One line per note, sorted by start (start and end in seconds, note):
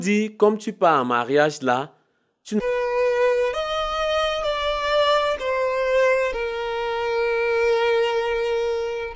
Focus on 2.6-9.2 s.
2.60 3.53 B4
3.53 4.43 D#5
4.43 5.37 D5
5.39 6.32 C5
6.32 9.14 A#4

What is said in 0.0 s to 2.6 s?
dire, comme tu pars en mariage là, tu ne